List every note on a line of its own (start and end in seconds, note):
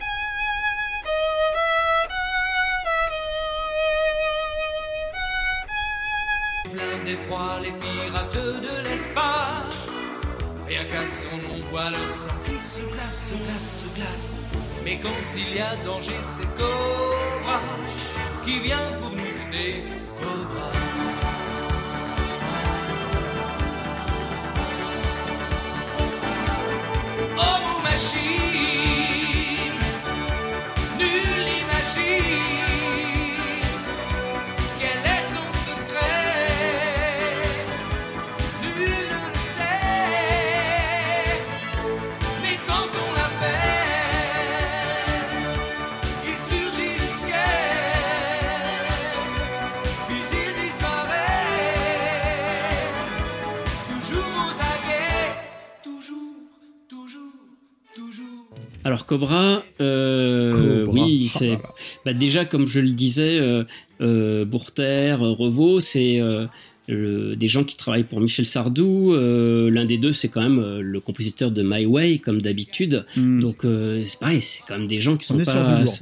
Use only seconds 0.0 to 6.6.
0.00 1.03 G#5
1.05 1.54 D#5
1.54 2.06 E5
2.09 2.84 F#5
2.84 3.09 E5
3.09 5.12 D#5
5.12 5.63 F#5
5.68 6.65 G#5